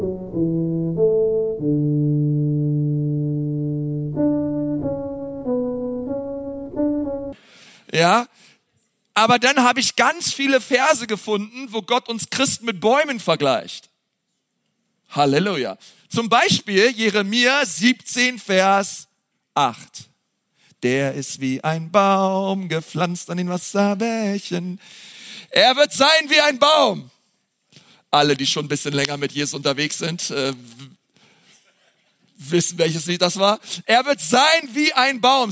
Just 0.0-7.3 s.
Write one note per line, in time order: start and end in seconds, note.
0.00 0.32 F#3
0.33 0.95 E3
0.95 1.58 A3
1.58 4.13 D3
4.16 4.80 D4
4.81 5.45 C#4
5.45 6.06 B3
6.06 6.70 C#4
6.75 7.03 D4
7.03 7.33 C#4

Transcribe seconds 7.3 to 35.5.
Ja, aber dann habe ich ganz viele Verse gefunden, wo Gott uns Christen mit Bäumen vergleicht. Halleluja. Zum Beispiel Jeremia 17, Vers 8. Der ist wie ein Baum gepflanzt an den Wasserbächen. Er wird sein wie ein Baum. Alle, die schon ein bisschen länger mit Jesus unterwegs sind, äh, wissen, welches Lied das war. Er wird sein wie ein Baum.